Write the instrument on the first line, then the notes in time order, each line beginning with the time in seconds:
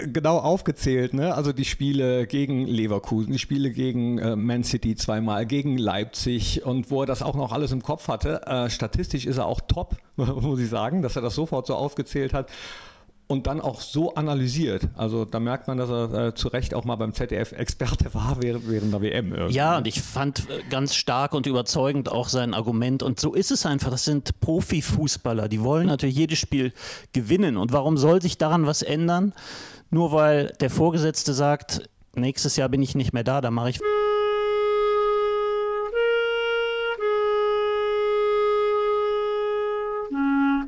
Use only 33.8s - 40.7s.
clarinet
33.80 G#4
35.91 A#4
36.97 G#4
40.10 C#4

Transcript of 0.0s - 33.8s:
genau aufgezählt, ne? Also die Spiele gegen Leverkusen, die Spiele gegen äh, Man City zweimal, gegen Leipzig und wo er das auch noch alles im Kopf hatte. Äh, statistisch ist er auch top, muss ich sagen, dass er das sofort so aufgezählt hat und dann auch so analysiert. Also da merkt man, dass er äh, zu Recht auch mal beim ZDF Experte war während, während der WM. Irgendwie. Ja, und ich fand äh, ganz stark und überzeugend auch sein Argument. Und so ist es einfach. Das sind Profifußballer. Die wollen natürlich jedes Spiel gewinnen. Und warum soll sich daran was ändern? Nur weil der Vorgesetzte sagt, nächstes Jahr bin ich nicht mehr da, da mache ich